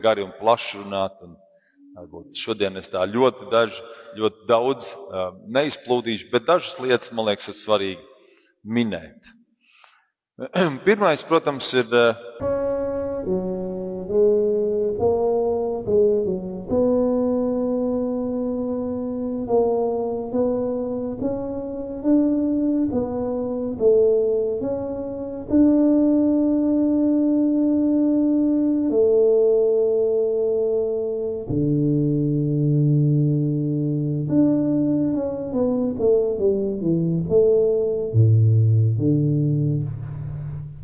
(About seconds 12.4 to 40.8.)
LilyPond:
\new Staff \with { instrumentName = "tuba" } { \time 4/4 \tempo 4 = 70 cis'4 fis4 gis4 ais4 | gis8 fis8 b2.~ | b16 ais4 b4 cis'4 d'8.~ | d'16 b4 a4 cis'4 d'8.~ |
d'2.~ d'16 a8.~ | a2~ a16 d4.~ d16~ | d4. d'4 cis'8 b8 a8 | g8 e8 a4 a,4 d4 | }